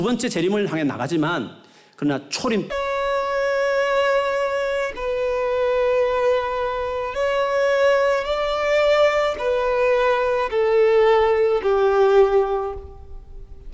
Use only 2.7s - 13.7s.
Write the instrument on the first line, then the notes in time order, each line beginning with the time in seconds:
violin
2.70 C#5
4.95 B4
7.14 C#5
8.24 D5
9.38 B4
10.50 A4
11.62 G4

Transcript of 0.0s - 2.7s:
번째 재림을 향해 나가지만 그러나 초림